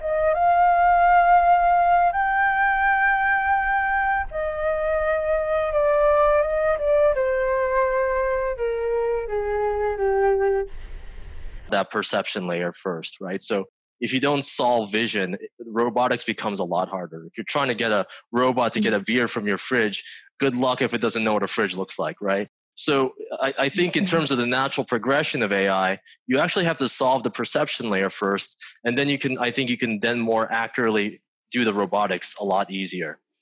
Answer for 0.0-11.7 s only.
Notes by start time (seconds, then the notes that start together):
0.00 D#5
0.34 F5
2.12 G5
4.31 D#5
5.73 D5
6.41 D#5
6.78 D5
7.15 C5
8.56 A#4
9.27 G#4
9.96 G4